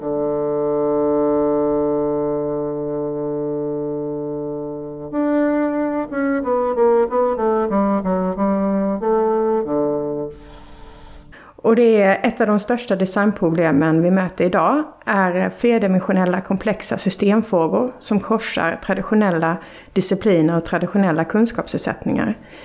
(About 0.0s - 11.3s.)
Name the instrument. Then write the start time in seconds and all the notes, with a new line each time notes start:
bassoon
0.00 D3
5.11 D4
6.10 C#4
6.43 B3
6.74 A#3
7.09 B3
7.36 A3
7.69 G3
8.03 F#3
8.35 G3
8.99 A3
9.64 D3